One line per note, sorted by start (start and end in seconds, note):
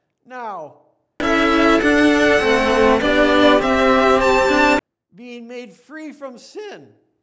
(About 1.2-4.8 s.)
1.20 1.80 C#4
1.20 1.80 E4
1.20 3.01 A4
1.20 1.80 E5
1.80 2.42 D4
1.80 2.40 D4
1.80 3.00 F#5
2.40 3.01 A3
2.40 3.00 C4
3.00 3.61 B3
3.00 3.58 D4
3.00 4.79 G4
3.00 3.60 D5
3.58 4.48 C4
3.58 4.79 C4
3.58 4.20 E5
4.20 4.79 A5
4.48 4.78 D4